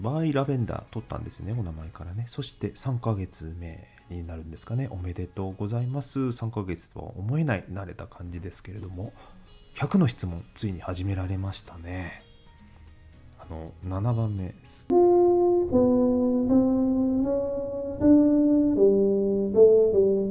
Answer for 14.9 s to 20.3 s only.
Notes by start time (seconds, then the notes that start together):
14.90 F4
15.71 B3
16.48 C4
17.23 C#4
18.00 D4
18.76 G3
19.54 A3
19.92 G3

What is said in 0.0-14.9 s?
バイラベンダー。取ったんですね。お名前からね。そして3ヶ月目になるんですかね。おめでとうございます。3ヶ月とは思えない。慣れた感じですけれども。100の質問ついに始められましたね。あの7番目好